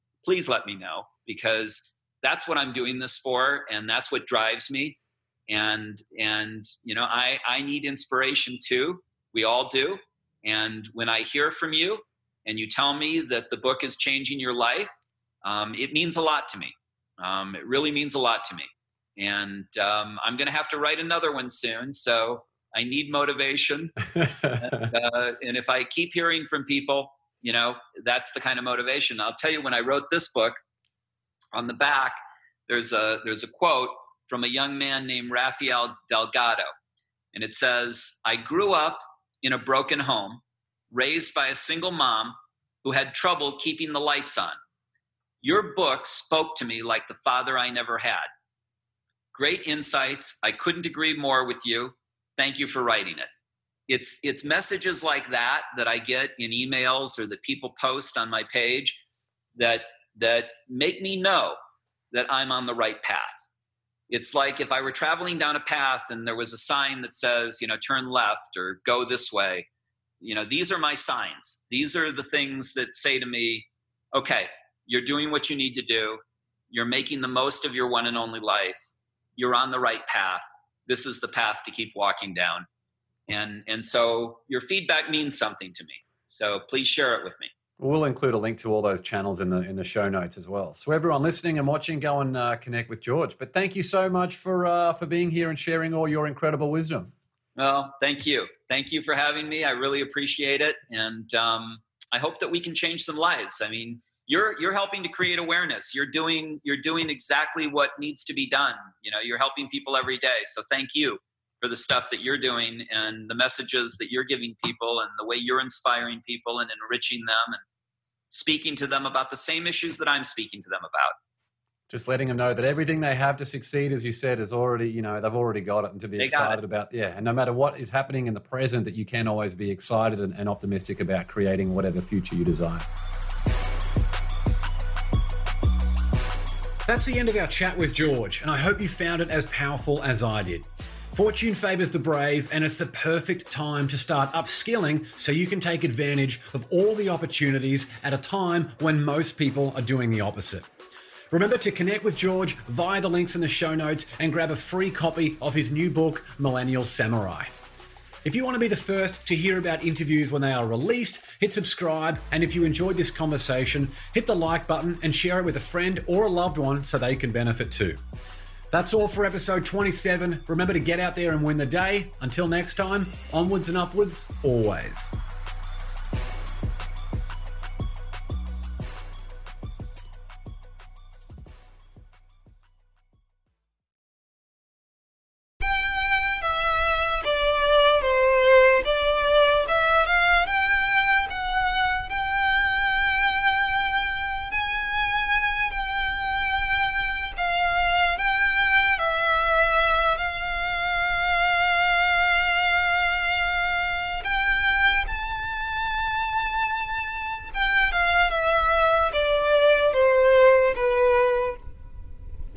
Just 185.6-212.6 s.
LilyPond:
\new Staff \with { instrumentName = "violin" } { \time 4/4 \tempo 4 = 74 g''4 e''4 d''4 c''4 | d''4 e''8 f''8 g''4 fis''4 | g''2. gis''4~ | gis''8 g''2 f''4 g''8~ |
g''8 e''4. f''2~ | f''2. g''4 | a''2. g''8 f''8 | e''4 d''4 c''4 b'4 | }